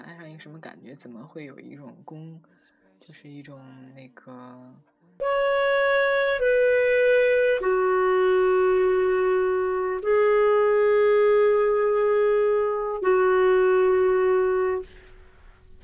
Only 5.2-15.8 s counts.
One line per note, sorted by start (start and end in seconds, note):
5.20 6.39 C#5
6.39 7.59 B4
7.61 10.01 F#4
10.02 13.02 G#4
13.02 14.82 F#4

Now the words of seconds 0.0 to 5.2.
爱上一个什么感觉？怎么会有一种公，就是一种那个。